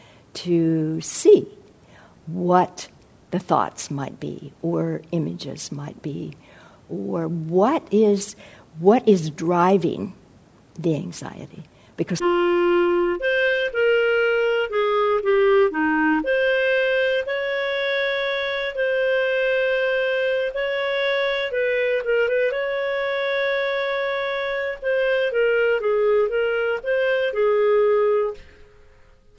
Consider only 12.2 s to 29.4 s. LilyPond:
\new Staff \with { instrumentName = "clarinet" } { \time 4/4 \tempo 4 = 119 f'2 c''4 ais'4~ | ais'4 gis'4 g'4 dis'4 | c''2 cis''2~ | cis''4 c''2.~ |
c''8 cis''2 b'4 ais'8 | b'8 cis''2.~ cis''8~ | cis''4 c''4 ais'4 gis'4 | ais'4 c''4 gis'2 | }